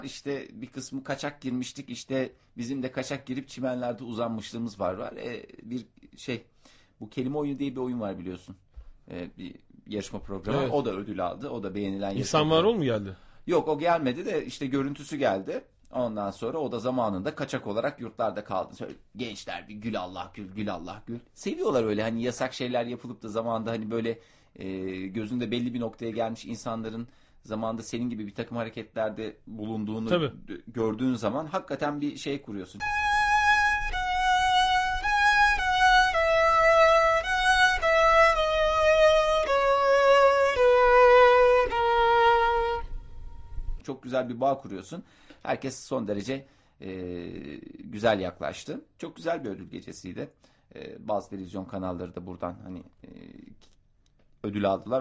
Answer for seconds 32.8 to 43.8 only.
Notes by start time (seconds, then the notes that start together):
32.80 G#5
33.92 F#5
35.02 G#5
35.58 F#5
36.13 E5
37.23 F#5
37.82 E5
38.35 D#5
39.46 C#5
40.55 B4
41.70 A#4